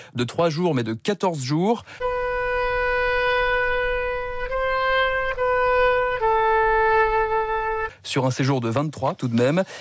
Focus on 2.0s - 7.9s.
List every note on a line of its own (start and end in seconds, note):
2.00 4.49 B4
4.49 5.34 C5
5.36 6.20 B4
6.20 7.89 A4